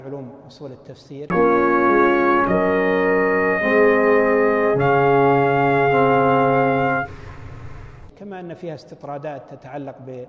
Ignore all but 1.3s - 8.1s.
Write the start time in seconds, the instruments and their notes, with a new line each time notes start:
1.30 tuba A#3, trombone C#4, horn F4, trumpet C#5
1.87 tuba G#3
2.47 tuba F#3, horn A#4, trumpet D#5
3.60 tuba G#3, trombone C4, horn G#4
4.74 tuba C#3, trombone C#4, trumpet F5
5.89 trombone C4